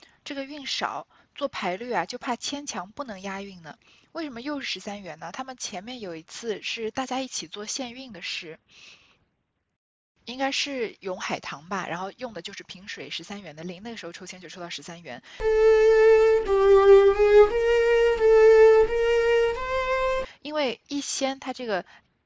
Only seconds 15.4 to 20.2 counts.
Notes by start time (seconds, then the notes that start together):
15.40 A4
16.46 G4
17.15 G#4
17.49 A#4
18.18 A4
18.87 A#4
19.55 C5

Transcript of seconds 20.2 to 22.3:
因为一仙它这个